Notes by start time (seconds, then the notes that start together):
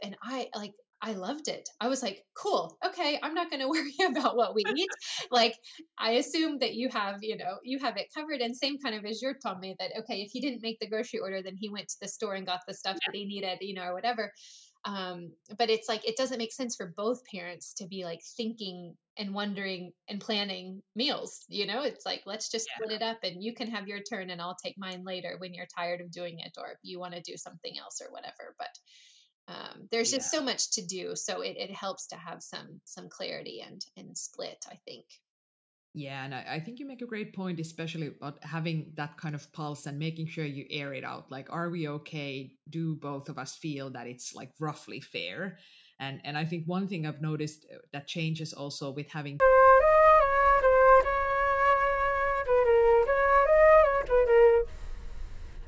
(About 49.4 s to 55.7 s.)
49.40 C5
49.80 D#5
50.20 C#5
50.62 C5
51.03 C#5
52.46 B4
52.64 A#4
53.06 C#5
53.46 D#5
53.83 C#5
54.08 B4
54.26 A#4